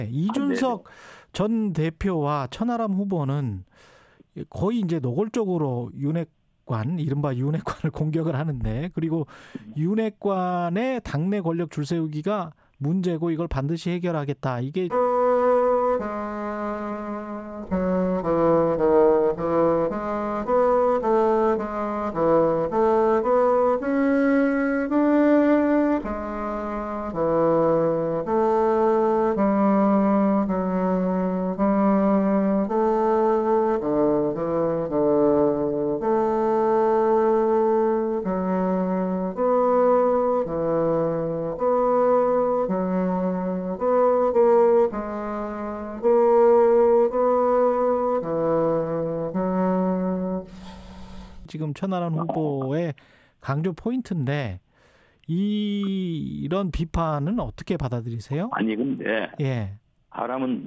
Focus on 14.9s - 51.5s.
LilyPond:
\new Staff \with { instrumentName = "bassoon" } { \time 4/4 \tempo 4 = 54 b4 gis4. fis8 e8 dis8 | e8 gis8 b8 a8 gis8 e8 a8 b8 | cis'4 d'4 gis4 e4 | a4 g4 fis4 g4 |
a4 d8 e8 d4 a4~ | a4 fis4 b4 e4 | b4 fis4 b8 ais8 gis4 | ais4 b4 e4 fis4 | }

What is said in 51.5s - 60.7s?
지금 천하람 후보의 강조 포인트인데 이 이런 비판은 어떻게 받아들이세요? 아니 근데 예, 사람은